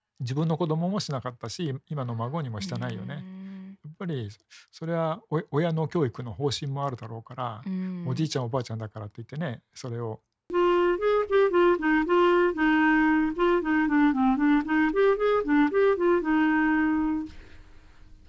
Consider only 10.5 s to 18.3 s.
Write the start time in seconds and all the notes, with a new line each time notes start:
10.50 F4
10.98 G#4
11.29 G4
11.50 F4
11.78 D#4
12.05 F4
12.53 D#4
13.36 F4
13.61 D#4
13.87 D4
14.13 C4
14.36 D4
14.65 D#4
14.93 G4
15.16 G#4
15.43 D4
15.71 G4
15.97 F4
16.21 D#4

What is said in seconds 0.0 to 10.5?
自分の子供もしなかったし今の孫にもしてないよね。やっぱりそれはお親の教育の方針もあるだろうから、おじいちちゃんおばあちゃんだからって言ってねそれを